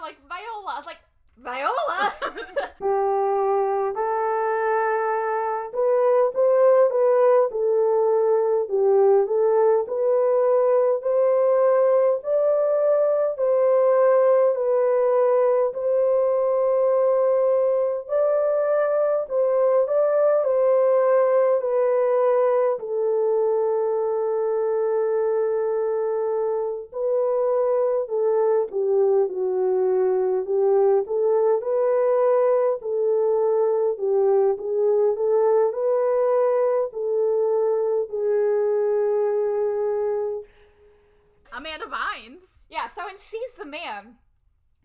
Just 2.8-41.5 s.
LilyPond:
\new Staff \with { instrumentName = "horn" } { \time 4/4 \tempo 4 = 51 g'4 a'4. b'8 c''8 b'8 | a'4 g'8 a'8 b'4 c''4 | d''4 c''4 b'4 c''4~ | c''4 d''4 c''8 d''8 c''4 |
b'4 a'2.~ | a'8 b'4 a'8 g'8 fis'4 g'8 | a'8 b'4 a'4 g'8 gis'8 a'8 | b'4 a'4 gis'2 | }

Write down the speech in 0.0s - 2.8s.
like Viola. I was like, Viola.